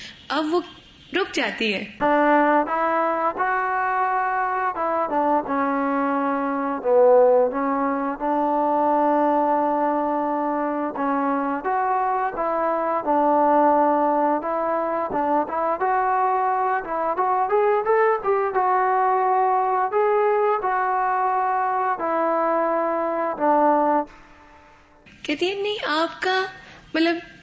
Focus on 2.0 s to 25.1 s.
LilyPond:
\new Staff \with { instrumentName = "trombone" } { \time 4/4 \tempo 4 = 87 d'4 e'4 fis'2 | e'8 d'8 cis'2 b4 | cis'4 d'2.~ | d'4 cis'4 fis'4 e'4 |
d'2 e'4 d'8 e'8 | fis'4. e'8 fis'8 gis'8 a'8 g'8 | fis'2 gis'4 fis'4~ | fis'4 e'2 d'4 | }